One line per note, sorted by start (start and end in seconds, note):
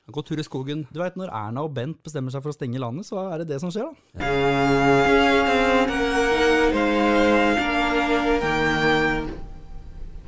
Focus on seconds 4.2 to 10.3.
4.20 5.05 C#3
4.20 6.31 C#4
4.20 5.88 G#4
4.20 5.87 F5
5.05 5.46 C#4
5.46 5.88 C4
5.87 6.72 A#3
5.87 6.71 A#4
5.87 6.72 F#5
6.31 7.57 D#4
6.71 7.56 G#3
6.71 7.56 C5
6.71 8.40 F5
7.57 8.42 A#3
7.57 8.41 D4
7.57 9.28 A#4
8.40 9.27 D#3
8.40 9.26 A#3
8.40 9.24 G5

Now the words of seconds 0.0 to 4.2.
Gå tur i skogen. Du vet, Når Erna og Bent bestemmer seg for å stenge landet, så er det det som skjer, da.